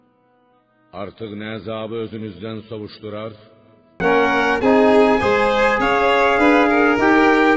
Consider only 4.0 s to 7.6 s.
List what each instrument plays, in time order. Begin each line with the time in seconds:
4.00 tuba A#3, trombone C#4, violin A#4, trumpet F#5
4.60 tuba C4, trombone D#4, violin G#4, trumpet G#5
5.20 tuba G#3, trombone G#4, violin C5
5.79 tuba C#4, violin C#5, trumpet F5
6.38 tuba D4, violin B4
6.69 violin A#4
6.98 tuba D#4, trombone G4, trumpet G5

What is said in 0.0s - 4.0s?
Artıq nə əzabı özünüzdən sovuşdurar,